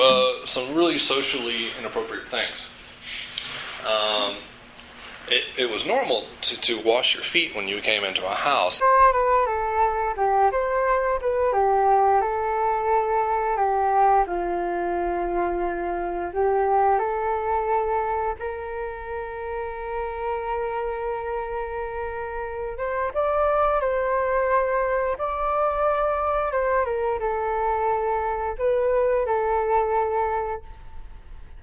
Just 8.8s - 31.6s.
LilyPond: \new Staff \with { instrumentName = "flute" } { \time 4/4 \tempo 4 = 88 c''8 b'8 a'4 g'8 c''4 b'8 | g'4 a'2 g'4 | f'2. g'4 | a'2 ais'2~ |
ais'1~ | ais'8 c''8 d''4 c''2 | d''2 c''8 ais'8 a'4~ | a'4 b'4 a'2 | }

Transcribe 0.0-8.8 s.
uh, some really socially inappropriate things. Um, it, it was normal to, to wash your feet when you came into a house.